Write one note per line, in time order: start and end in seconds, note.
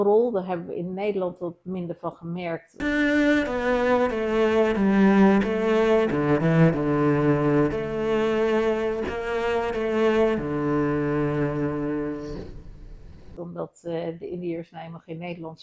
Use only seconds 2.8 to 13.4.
2.80 3.46 D4
3.46 4.10 B3
4.10 4.75 A3
4.75 5.41 G3
5.43 6.09 A3
6.10 6.40 D3
6.40 6.73 E3
6.73 7.71 D3
7.71 9.02 A3
9.08 9.74 A#3
9.74 10.37 A3
10.37 12.35 D3